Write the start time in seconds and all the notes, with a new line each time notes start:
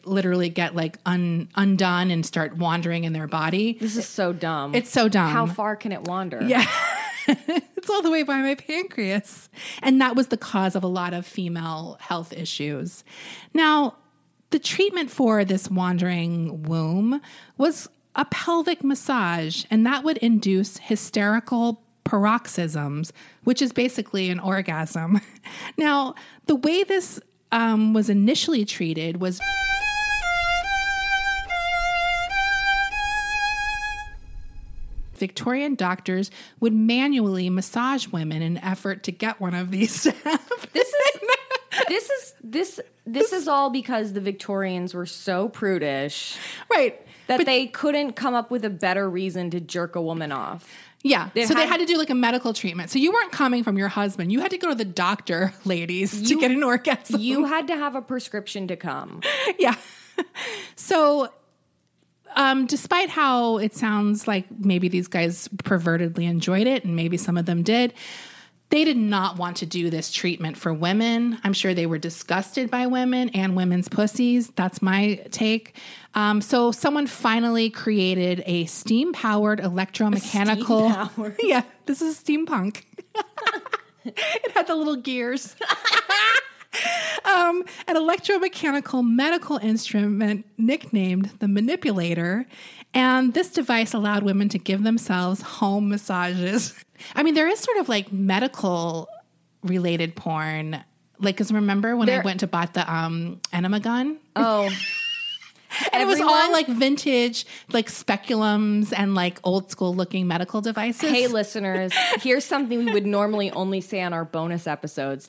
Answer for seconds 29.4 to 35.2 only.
29.40 G5
29.81 G#5
30.22 F5
30.63 G5
31.49 F5
32.29 G5
32.90 G#5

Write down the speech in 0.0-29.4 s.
literally get like un, undone and start wandering in their body. This is so dumb. It's so dumb. How far can it wander? Yeah. it's all the way by my pancreas. And that was the cause of a lot of female health issues. Now, the treatment for this wandering womb was a pelvic massage, and that would induce hysterical paroxysms, which is basically an orgasm. Now, the way this um, was initially treated was